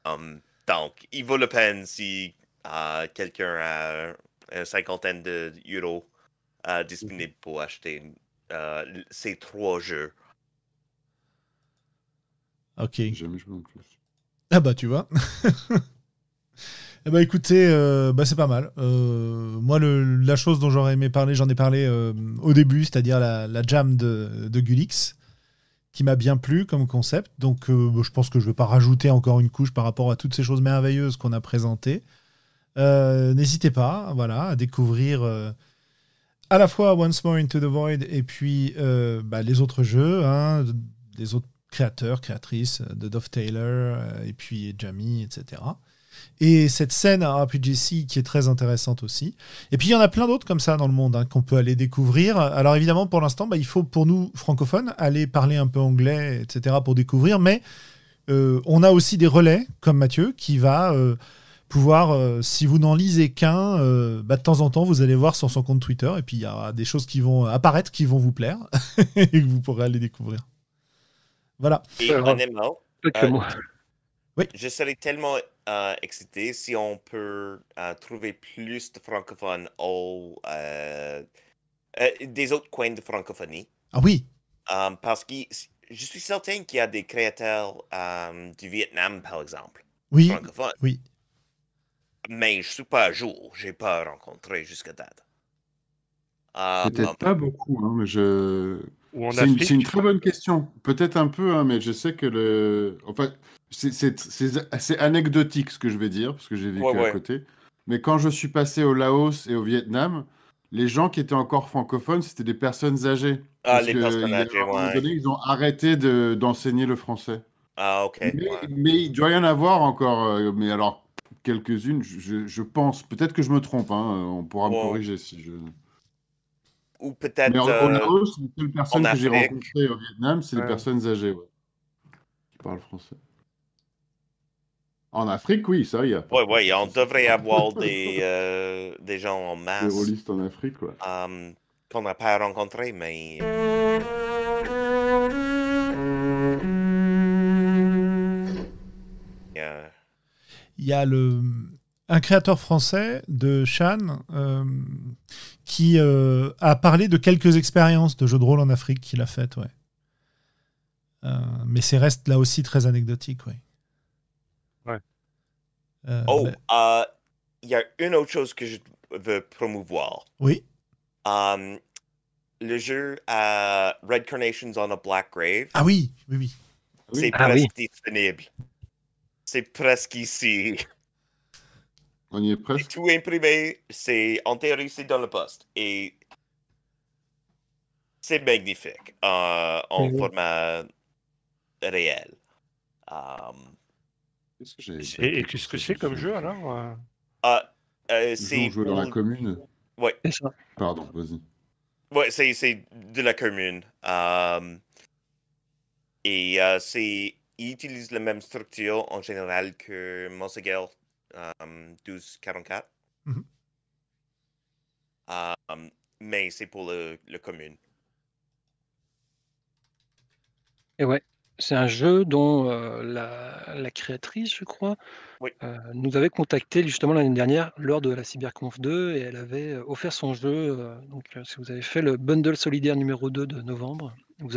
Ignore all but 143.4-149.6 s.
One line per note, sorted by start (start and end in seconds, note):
143.40 144.00 A3
144.00 144.65 A#3
144.66 145.31 B3
145.31 145.93 C#4
145.93 146.58 C#3
146.62 148.56 F#3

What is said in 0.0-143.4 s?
Euh, donc, il vaut la peine si euh, quelqu'un a une cinquantaine d'euros euh, disponibles pour acheter euh, ces trois jeux. Ok. J'ai jamais joué en plus. Ah bah tu vois. Eh bah écoutez, euh, bah c'est pas mal. Euh, moi, la chose dont j'aurais aimé parler, j'en ai parlé euh, au début, c'est-à-dire la, jam de, de Gulix, qui m'a bien plu comme concept. Donc bah, je pense que je vais pas rajouter encore une couche par rapport à toutes ces choses merveilleuses qu'on a présentées. N'hésitez pas, voilà, à découvrir à la fois Once More Into the Void et puis bah, les autres jeux, hein, des autres créateurs, créatrices euh, de Dove Taylor euh, et puis Jamie, etc. Et cette scène à RPGC qui est très intéressante aussi. Et puis il y en a plein d'autres comme ça dans le monde hein, qu'on peut aller découvrir. Alors évidemment, pour l'instant, bah, il faut pour nous francophones aller parler un peu anglais, etc. pour découvrir. Mais euh, on a aussi des relais comme Mathieu qui va euh, pouvoir, si vous n'en lisez qu'un, bah, de temps en temps, vous allez voir sur son compte Twitter. Et puis il y aura des choses qui vont apparaître, qui vont vous plaire et que vous pourrez aller découvrir. Voilà. Et Euh, honnêtement, Euh, moi. je serais tellement euh, excité si on peut euh, trouver plus de francophones au, euh, euh, des autres coins de francophonie. Ah oui, parce que je suis certain qu'il y a des créateurs du Vietnam, par exemple, oui, francophones. oui. Mais je suis pas à jour. J'ai pas rencontré jusqu'à date. Euh, Peut-être pas beaucoup, hein, mais je. Ou en C'est une, Afrique c'est une très bonne question. Peut-être un peu, hein, mais je sais que le. Enfin, c'est- anecdotique ce que je vais dire, parce que j'ai vécu Ouais, à côté. Mais quand je suis passé au Laos et au Vietnam, les gens qui étaient encore francophones, c'était des personnes âgées. Ah, les personnes âgées, ouais. donné, ils ont arrêté de- d'enseigner le français. Ah, ok. Mais, ouais. mais il doit y en avoir encore. euh, mais alors, quelques-unes, je, je- pense. Peut-être que je me trompe, hein, on pourra me corriger si je. Ou peut-être. Au euh, Laos, les seules personnes en que j'ai Afrique. rencontrées au Vietnam, c'est les Ouais. personnes âgées, ouais, qui parlent français. En Afrique, oui, ça, il y a. Ouais, ouais, on devrait avoir des, euh, des gens en Des masse rôlistes en Afrique, ouais. euh, qu'on n'a pas rencontrés, mais.